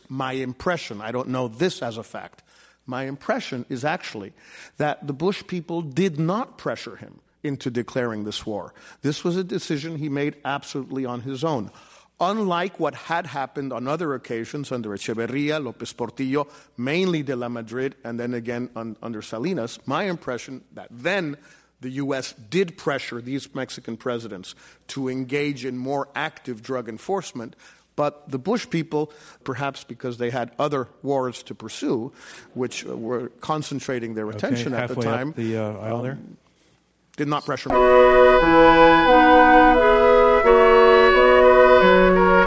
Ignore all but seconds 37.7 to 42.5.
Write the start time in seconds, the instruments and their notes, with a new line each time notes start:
37.70 bassoon B3, clarinet F#4, oboe B4, flute D#5
38.39 bassoon E3, clarinet E4, flute G#5
39.04 bassoon B3, clarinet D#4, flute F#5
39.74 clarinet G#4, flute E5
40.43 bassoon A#3, clarinet F#4, oboe C#5
41.12 bassoon B3, flute D#5
41.43 oboe B4
41.80 bassoon F#3, flute C#5
42.15 oboe A#4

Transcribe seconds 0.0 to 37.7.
my impression, I don't know this as a fact, my impression is actually that the Bush people did not pressure him into declaring this war. This was a decision he made absolutely on his own. Unlike what had happened on other occasions under Echeverria, Lopez Portillo, mainly de la Madrid, and then again un- under Salinas, my impression that then the U.S. did pressure these Mexican presidents to engage in more active drug enforcement. But the Bush people, perhaps because they had other wars to pursue, which were concentrating their attention okay, at the halfway up time, the uh, aisle there. did not pressure